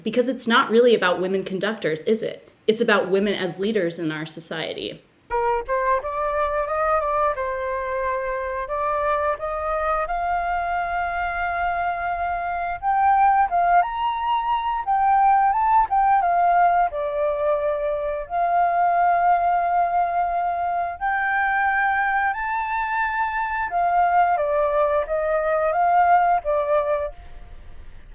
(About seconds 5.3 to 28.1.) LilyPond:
\new Staff \with { instrumentName = "flute" } { \time 4/4 \tempo 4 = 88 ais'8 c''8 d''4 dis''8 d''8 c''4~ | c''4 d''4 dis''4 f''4~ | f''2. g''4 | f''8 ais''4. g''4 a''8 g''8 |
f''4 d''2 f''4~ | f''2. g''4~ | g''4 a''2 f''4 | d''4 dis''4 f''4 d''4 | }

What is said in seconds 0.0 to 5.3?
because it's not really about women conductors, is it? It's about women as leaders in our society.